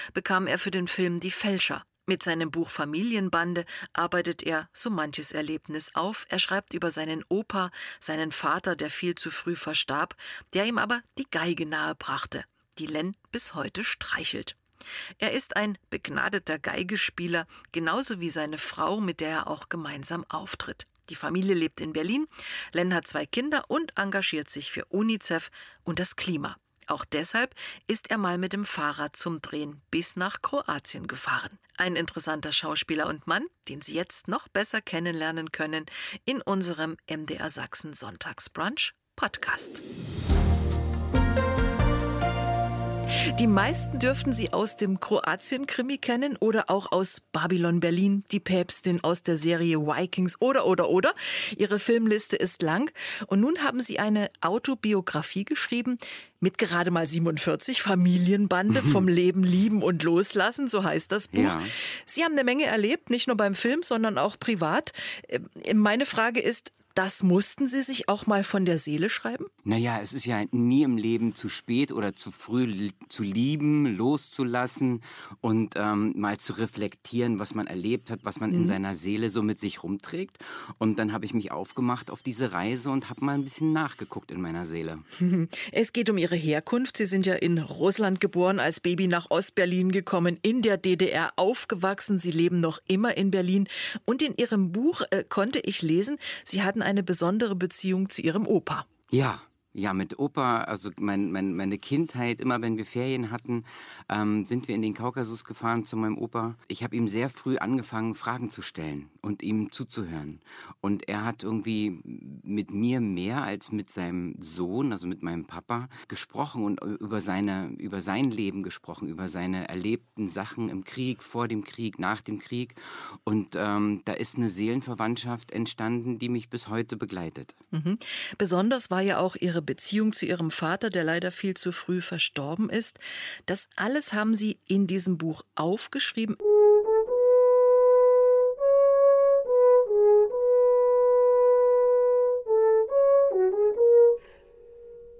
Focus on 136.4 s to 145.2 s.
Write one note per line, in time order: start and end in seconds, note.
136.40 136.83 G#4
136.84 137.06 A4
137.07 138.57 B4
138.57 139.44 C#5
139.45 139.86 B4
139.86 140.29 G#4
140.30 142.45 B4
142.45 142.88 A4
142.88 143.31 C#5
143.31 143.52 F#4
143.52 143.73 G#4
143.76 144.19 A#4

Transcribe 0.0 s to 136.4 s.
bekam er für den Film Die Fälscher. Mit seinem Buch Familienbande arbeitet er so manches Erlebnis auf. Er schreibt über seinen Opa, seinen Vater, der viel zu früh verstarb, der ihm aber die Geige nahebrachte, die Len bis heute streichelt. Er ist ein begnadeter Geigespieler, genauso wie seine Frau, mit der er auch gemeinsam auftritt. Die Familie lebt in Berlin. Len hat zwei Kinder und engagiert sich für UNICEF und das Klima. Auch deshalb ist er mal mit dem Fahrrad zum Drehen bis nach Kroatien gefahren. Ein interessanter Schauspieler und Mann, den Sie jetzt noch besser kennenlernen können in unserem MDR Sachsen Sonntagsbrunch Podcast. Die meisten dürften sie aus dem Kroatien-Krimi kennen oder auch aus Babylon Berlin, die Päpstin aus der Serie Vikings oder oder oder. Ihre Filmliste ist lang und nun haben sie eine Autobiografie geschrieben mit gerade mal 47, Familienbande vom Leben lieben und loslassen, so heißt das Buch. Ja. Sie haben eine Menge erlebt, nicht nur beim Film, sondern auch privat. Äh, meine Frage ist, das mussten Sie sich auch mal von der Seele schreiben? Naja, es ist ja nie im Leben zu spät oder zu früh zu lieben, loszulassen und ähm, mal zu reflektieren, was man erlebt hat, was man mhm. in seiner Seele so mit sich rumträgt. Und dann habe ich mich aufgemacht auf diese Reise und habe mal ein bisschen nachgeguckt in meiner Seele. Es geht um Ihre Herkunft. Sie sind ja in Russland geboren, als Baby nach Ostberlin gekommen, in der DDR aufgewachsen. Sie leben noch immer in Berlin. Und in Ihrem Buch äh, konnte ich lesen, Sie hatten eine besondere Beziehung zu Ihrem Opa. Ja, ja, mit Opa, also mein, mein, meine Kindheit, immer wenn wir Ferien hatten, ähm, sind wir in den Kaukasus gefahren zu meinem Opa. Ich habe ihm sehr früh angefangen, Fragen zu stellen und ihm zuzuhören. Und er hat irgendwie mit mir mehr als mit seinem Sohn, also mit meinem Papa, gesprochen und über seine, über sein Leben gesprochen, über seine erlebten Sachen im Krieg, vor dem Krieg, nach dem Krieg. Und ähm, da ist eine Seelenverwandtschaft entstanden, die mich bis heute begleitet. Mhm. Besonders war ja auch ihre Beziehung zu ihrem Vater, der leider viel zu früh verstorben ist. Das alles haben sie in diesem Buch aufgeschrieben.